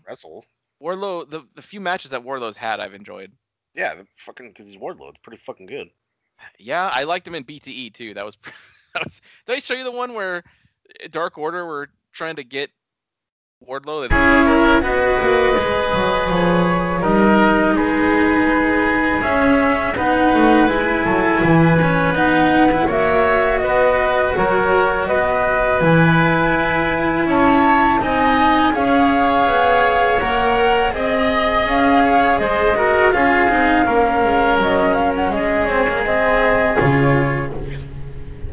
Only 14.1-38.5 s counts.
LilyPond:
<<
  \new Staff \with { instrumentName = "flute" } { \time 4/4 \tempo 4 = 82 cis''4 dis''2 cis''4 | dis''4 b'2 e''4 | fis''4 gis''2 fis''4 | e''4 dis''4 cis''4 dis''4 |
gis''2 a''4 gis''4 | f''2 fis''4 dis''4 | f''4 dis''4 f''2 | dis''8 f''16 fis''16 dis''8 cis''8 dis''4 cis''4 | }
  \new Staff \with { instrumentName = "oboe" } { \time 4/4 gis'8 ais'8 b'2. | ais'4 gis'2. | b'4. a'8 b'2 | cis''4 b'4 ais'4 b'4~ |
b'2 cis''4 dis''4 | cis''2. dis''4~ | dis''8 cis''8 c''8 ais'8 gis'4 ais'4~ | ais'4 gis'2. | }
  \new Staff \with { instrumentName = "cello" } { \time 4/4 e'4 fis'4 gis'2 | dis'2. cis'4 | dis'4 e'4. cis'8 dis'8. e'16 | fis'1 |
e'2. dis'4 | gis'2 ais'4 gis'4~ | gis'4. fis'8 f'8 dis'8 cis'4~ | cis'4. c'16 ais16 c'4 f'4 | }
  \new Staff \with { instrumentName = "double bass" } { \time 4/4 cis'4 b8 ais8 gis8 fis8 f4 | g4 gis2 cis'4 | b8 a8 gis8 fis8 e4 b4 | ais4 b4 fis4 b4 |
e4 e'4 cis'4 c'4 | cis'4 b4 ais4 c'4 | cis'4 gis4 cis'8 c'8 ais8 gis8 | fis4 gis2 cis4 | }
>>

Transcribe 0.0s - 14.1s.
wrestle. Wardlow. The the few matches that Wardlow's had, I've enjoyed. Yeah, the fucking because he's Wardlow. It's pretty fucking good. Yeah, I liked him in BTE too. That was. that was did I show you the one where Dark Order were trying to get Wardlow?